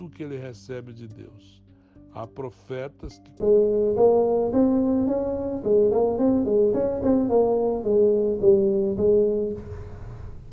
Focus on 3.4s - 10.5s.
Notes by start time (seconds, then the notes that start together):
3.40 G#3
3.96 A#3
4.53 C4
5.07 C#4
5.63 G#3
5.91 A#3
6.18 C4
6.45 G#3
6.73 C#4
7.02 C4
7.29 A#3
7.83 G#3
8.41 G3
8.97 G#3